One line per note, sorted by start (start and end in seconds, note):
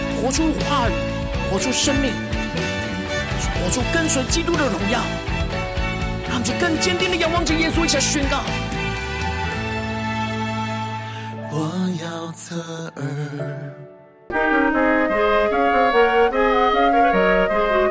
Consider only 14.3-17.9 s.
14.30 14.51 D#4
14.30 15.12 D#4
14.30 14.70 G4
14.30 14.72 A#4
14.51 14.71 C#4
14.72 15.09 C4
14.72 15.09 G#4
14.72 15.51 D#5
15.09 15.49 G#3
15.09 15.92 G#4
15.09 15.49 C5
15.50 15.70 C#4
15.50 16.31 C#5
15.50 15.91 F5
15.72 15.92 C4
15.91 16.30 A#3
15.91 16.31 A#4
15.91 16.31 F#5
16.30 16.70 C4
16.30 16.91 G#4
16.30 16.91 D#5
16.30 16.51 G#5
16.51 16.71 F#5
16.72 17.12 C#4
16.72 17.13 F5
16.91 17.03 A#4
16.91 17.49 C#5
17.03 17.11 B4
17.11 17.49 F#3
17.11 17.51 A#4
17.11 17.91 D#5
17.49 17.89 G#3
17.49 17.70 G#4
17.49 17.89 C5
17.70 17.90 F#4